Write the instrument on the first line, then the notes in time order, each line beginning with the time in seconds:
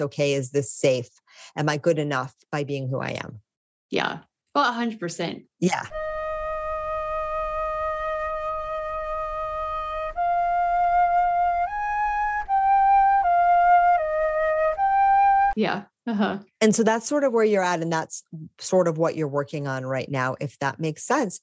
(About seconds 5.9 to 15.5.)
flute
5.90 D#5
10.14 F5
11.66 G#5
12.47 G5
13.23 F5
13.97 D#5
14.76 G5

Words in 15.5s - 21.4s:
Yeah. Uh-huh. And so that's sort of where you're at. And that's sort of what you're working on right now, if that makes sense.